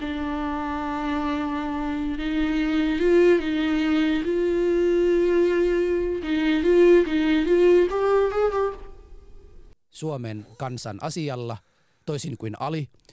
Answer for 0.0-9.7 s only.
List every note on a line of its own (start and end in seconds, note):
0.00 2.18 D4
2.18 2.99 D#4
2.99 3.39 F4
3.39 4.23 D#4
4.24 6.22 F4
6.23 6.63 D#4
6.63 7.05 F4
7.06 7.46 D#4
7.46 7.87 F4
7.90 8.31 G4
8.31 8.52 G#4
8.52 8.73 G4